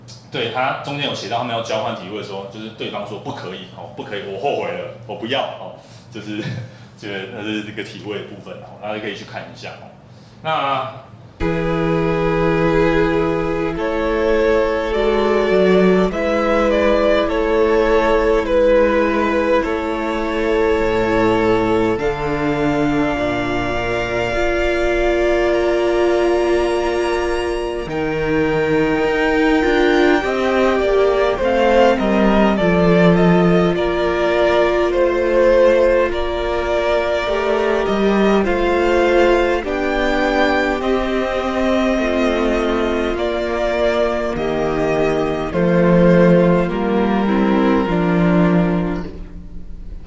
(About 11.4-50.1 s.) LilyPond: <<
  \new Staff \with { instrumentName = "violin" } { \time 4/4 \tempo 4 = 51 b'2 cis''4 d''4 | e''8 d''8 cis''4 b'4 cis''4~ | cis''4 f''2. | ais''2 g''2~ |
g''4 f''8 dis''8 d''8 dis''8 d''4 | c''4 d''4. dis''8 f''4 | g''4 dis''2 d''4 | dis''4 c''4 ais'2 | }
  \new Staff \with { instrumentName = "violin" } { \time 4/4 gis'2 a'2 | b'4 a'4 b'4 a'4~ | a'2 d''2~ | d''2 ais'2 |
dis''8 d''8 c''8 ais'8 a'4 ais'4 | c''4 ais'2 c''4 | g'2 f'2 | g'4 f'4. e'8 f'4 | }
  \new Staff \with { instrumentName = "viola" } { \time 4/4 e'2. fis'4 | e'1~ | e'4 d'4. ais'8 f'4~ | f'2 dis'4. f'8 |
g'4 c'4 f'2~ | f'2 g'4 f'4 | d'4 c'2 ais4~ | ais4 a4 ais8 c'8 d'4 | }
  \new Staff \with { instrumentName = "cello" } { \time 4/4 e2 a4 gis8 fis8 | gis4 a4 gis4 a4 | a,4 d4 ais,4 ais4~ | ais2 dis4 dis'8 d'8 |
c'8 ais8 a8 g8 f4 ais4 | a4 ais4 a8 g8 a4 | b4 c'4 a4 ais4 | dis4 f4 g4 f4 | }
>>